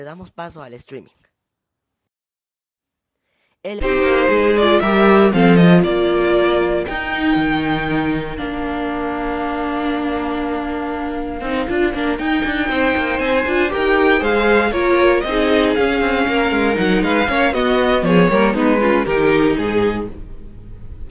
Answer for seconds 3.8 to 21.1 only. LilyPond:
<<
  \new Staff \with { instrumentName = "violin" } { \time 4/4 \tempo 4 = 118 c''4. d''8 e''4 f''8 dis''8 | d''2 g''2~ | g''4 f''2.~ | f''1~ |
f''8 g''2 gis''4 g''8~ | g''8 f''4 cis''4 dis''4 f''8~ | f''4. fis''8 f''4 dis''4 | cis''4 b'4 ais'4 gis'4 | }
  \new Staff \with { instrumentName = "violin" } { \time 4/4 g'4 gis'4 ais'4 a'4 | ais'1~ | ais'1~ | ais'1~ |
ais'4. c''2 ais'8~ | ais'8 c''4 ais'4 gis'4.~ | gis'8 ais'4. b'8 cis''8 fis'4 | gis'8 ais'8 dis'8 f'8 g'4 gis'4 | }
  \new Staff \with { instrumentName = "viola" } { \time 4/4 dis'4. f'8 g'4 c'8 f'8~ | f'2 dis'2~ | dis'4 d'2.~ | d'2. dis'8 f'8 |
d'8 dis'2~ dis'8 f'8 g'8~ | g'8 gis'4 f'4 dis'4 cis'8~ | cis'4. dis'4 cis'8 b4~ | b8 ais8 b8 cis'8 dis'2 | }
  \new Staff \with { instrumentName = "cello" } { \time 4/4 c'8 ais8 gis4 g4 f4 | ais2 dis'4 dis4~ | dis4 ais2.~ | ais2. c'8 d'8 |
ais8 dis'8 d'8 c'8 ais8 c'8 d'8 dis'8~ | dis'8 gis4 ais4 c'4 cis'8 | c'8 ais8 gis8 fis8 gis8 ais8 b4 | f8 g8 gis4 dis4 gis,4 | }
>>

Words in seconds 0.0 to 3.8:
damos paso al streaming. El